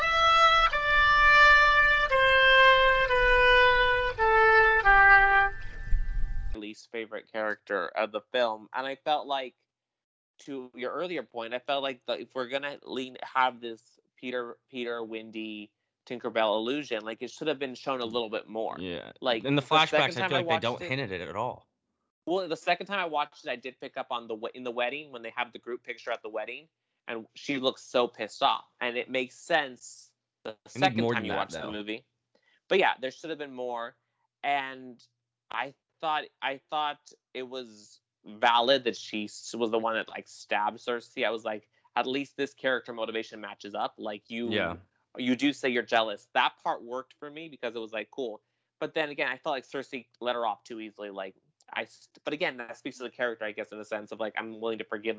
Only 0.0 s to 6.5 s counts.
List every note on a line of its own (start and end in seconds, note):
0.00 0.69 E5
0.71 2.09 D5
2.10 3.08 C5
3.08 4.12 B4
4.18 4.83 A4
4.83 5.52 G4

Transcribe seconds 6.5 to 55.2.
least favorite character of the film, and I felt like, to your earlier point, I felt like the, if we're gonna lean have this Peter Peter Wendy Tinkerbell illusion, like it should have been shown a little bit more. Yeah, like in the flashbacks, the I feel like I they don't it, hint at it at all. Well, the second time I watched it, I did pick up on the in the wedding when they have the group picture at the wedding, and she looks so pissed off, and it makes sense the second time you watch the movie. But yeah, there should have been more, and I thought I thought it was valid that she was the one that like stabbed Sersi. I was like, at least this character motivation matches up. Like you, yeah, you do say you're jealous. That part worked for me because it was like cool. But then again, I felt like Sersi let her off too easily. Like I, but again, that speaks to the character, I guess, in the sense of like I'm willing to forgive